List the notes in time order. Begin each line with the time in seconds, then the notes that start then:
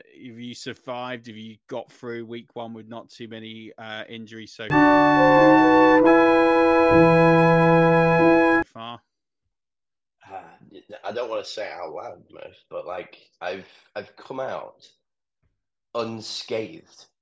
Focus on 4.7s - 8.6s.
4.70 D4 F#4 D5 A5
5.16 C5
5.36 D#4
5.61 B4
6.02 E4 G#5
6.91 E3
8.18 E4